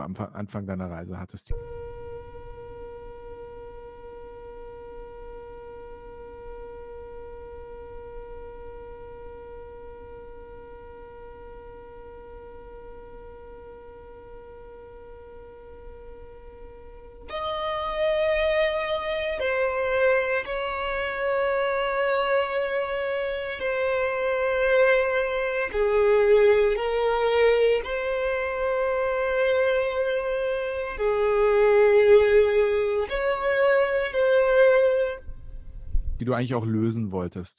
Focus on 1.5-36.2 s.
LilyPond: \new Staff \with { instrumentName = "violin" } { \time 4/4 \tempo 4 = 57 ais'1~ | ais'1~ | ais'1~ | ais'2. dis''4~ |
dis''4 c''4 cis''2~ | cis''4 c''2 gis'4 | ais'4 c''2. | gis'2 cis''4 c''4 | }